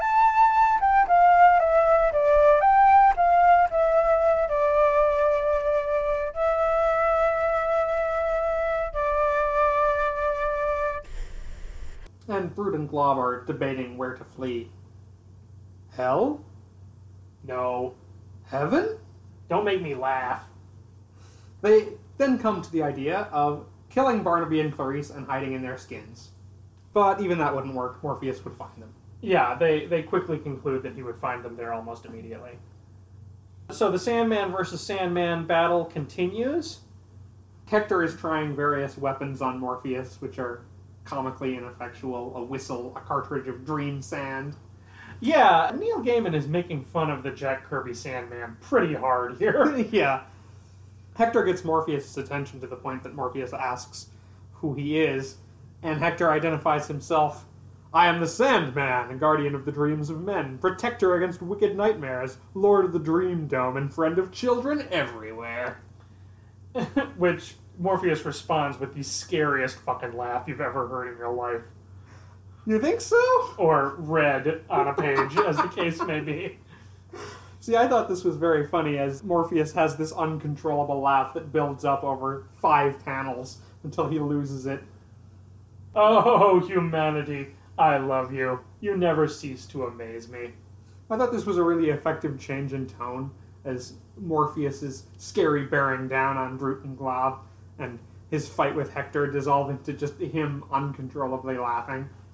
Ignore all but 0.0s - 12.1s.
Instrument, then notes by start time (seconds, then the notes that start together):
flute
0.00 A5
0.80 G5
1.07 F5
1.59 E5
2.12 D5
2.61 G5
3.16 F5
3.70 E5
4.48 D5
6.33 E5
8.93 D5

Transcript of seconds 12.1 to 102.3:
And Brute and Glob are debating where to flee. Hell? No, Heaven? don't make me laugh. They then come to the idea of killing Barnaby and Clarice and hiding in their skins. But even that wouldn't work. Morpheus would find them. Yeah, they, they quickly conclude that he would find them there almost immediately. So the Sandman versus Sandman battle continues. Hector is trying various weapons on Morpheus, which are comically ineffectual a whistle, a cartridge of dream sand. Yeah, Neil Gaiman is making fun of the Jack Kirby Sandman pretty hard here. yeah. Hector gets Morpheus' attention to the point that Morpheus asks who he is, and Hector identifies himself I am the Sandman, guardian of the dreams of men, protector against wicked nightmares, lord of the dream dome, and friend of children everywhere. Which Morpheus responds with the scariest fucking laugh you've ever heard in your life. You think so? Or read on a page, as the case may be. See, I thought this was very funny as Morpheus has this uncontrollable laugh that builds up over five panels until he loses it. Oh, humanity, I love you. You never cease to amaze me. I thought this was a really effective change in tone as Morpheus is scary bearing down on Brute and Glob, and his fight with Hector dissolve into just him uncontrollably laughing.